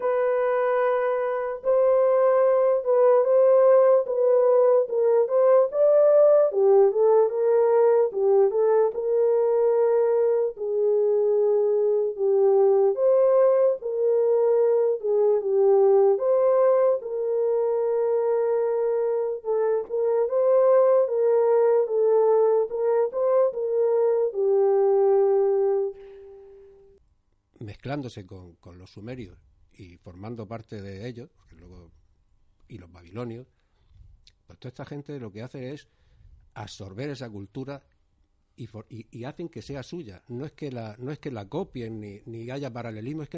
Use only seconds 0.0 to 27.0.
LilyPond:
\new Staff \with { instrumentName = "horn" } { \time 4/4 \tempo 4 = 74 b'2 c''4. b'8 | c''4 b'4 ais'8 c''8 d''4 | g'8 a'8 ais'4 g'8 a'8 ais'4~ | ais'4 gis'2 g'4 |
c''4 ais'4. gis'8 g'4 | c''4 ais'2. | a'8 ais'8 c''4 ais'4 a'4 | ais'8 c''8 ais'4 g'2 | }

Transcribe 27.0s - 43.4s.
mezclándose con, los sumerios y formando parte de ellos, luego, y los babilonios, pues toda esta gente lo que hace es absorber esa cultura y, y, hacen que sea suya. No es que la, no es que la copien ni, ni haya paralelismo, es que